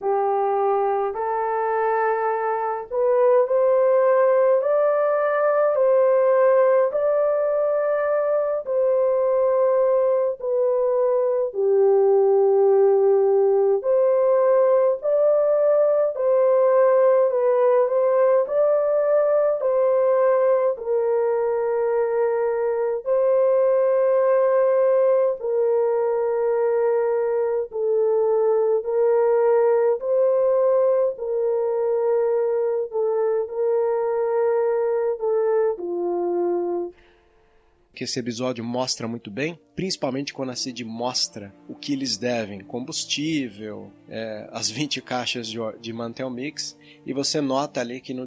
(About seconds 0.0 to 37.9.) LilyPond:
\new Staff \with { instrumentName = "horn" } { \time 4/4 \tempo 4 = 52 g'4 a'4. b'8 c''4 | d''4 c''4 d''4. c''8~ | c''4 b'4 g'2 | c''4 d''4 c''4 b'8 c''8 |
d''4 c''4 ais'2 | c''2 ais'2 | a'4 ais'4 c''4 ais'4~ | ais'8 a'8 ais'4. a'8 f'4 | }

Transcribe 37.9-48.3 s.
que esse episódio mostra muito bem, principalmente quando a Cid mostra o que eles devem, combustível, é, as 20 caixas de, de Mantel Mix, e você nota ali que no